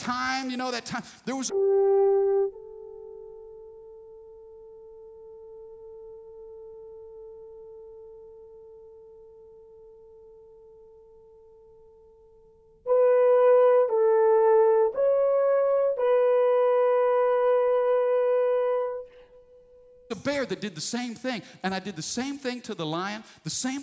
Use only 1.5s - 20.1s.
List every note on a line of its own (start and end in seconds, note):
1.50 2.52 G4
2.52 12.86 A4
12.86 13.89 B4
13.89 14.92 A4
14.94 15.97 C#5
15.97 19.07 B4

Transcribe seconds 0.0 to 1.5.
time, you know, that time, there was